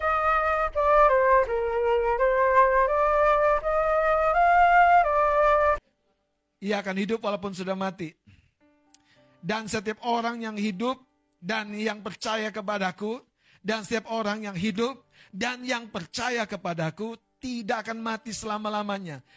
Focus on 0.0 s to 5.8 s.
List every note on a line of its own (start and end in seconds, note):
0.00 0.70 D#5
0.75 1.08 D5
1.08 1.45 C5
1.47 2.18 A#4
2.18 2.87 C5
2.87 3.59 D5
3.61 4.33 D#5
4.33 5.03 F5
5.03 5.76 D5